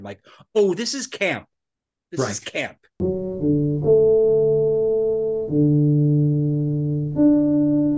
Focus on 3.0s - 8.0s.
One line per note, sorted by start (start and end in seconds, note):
3.00 3.39 F#3
3.39 3.81 D3
3.84 5.48 A3
5.48 7.15 D3
7.15 7.98 D4